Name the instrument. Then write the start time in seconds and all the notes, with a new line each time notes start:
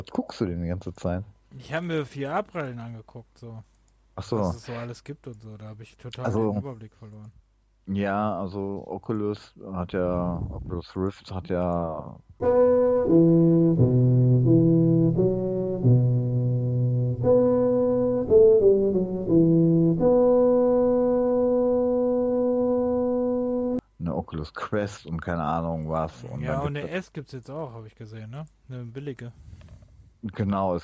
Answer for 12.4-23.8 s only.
tuba
12.41 B3
13.08 E3
13.78 B2
14.45 E3
15.16 F#3
15.83 B2
17.23 B3
18.28 A3
18.60 G3
18.92 F#3
19.28 E3
19.99 B3